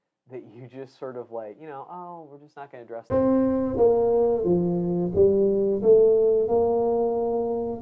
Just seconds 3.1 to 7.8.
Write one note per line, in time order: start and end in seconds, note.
3.10 3.76 C4
3.76 4.44 A#3
4.44 5.11 F3
5.14 5.82 G3
5.82 6.48 A3
6.48 7.81 A#3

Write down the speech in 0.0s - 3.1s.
that you just sort of like, you know, oh, we're just not going to address